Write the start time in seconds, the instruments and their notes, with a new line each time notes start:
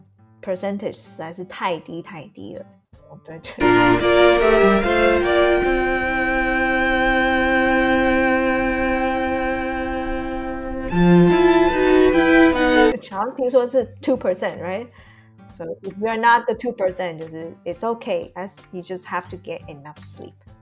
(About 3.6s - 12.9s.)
3.60 cello A#2, viola D4, violin F4 A#4
4.00 cello A#3, viola F4, violin A#4 D5
4.40 cello A3, viola G4, violin E5
4.62 cello G3
4.81 cello A3, viola F4, violin C5 F5
5.19 cello A#3, violin D5 G5
5.63 cello C4, violin C5
6.04 viola E4
10.89 cello F3, viola F4, violin A5
11.30 cello E4
11.67 cello D#4, violin B4
11.73 viola F#4
12.12 cello E4, viola E4, violin G5
12.51 cello B3, viola D#4, violin F#5
12.74 violin A4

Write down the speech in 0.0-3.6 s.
percentage 实在是太低太低了。哦，对，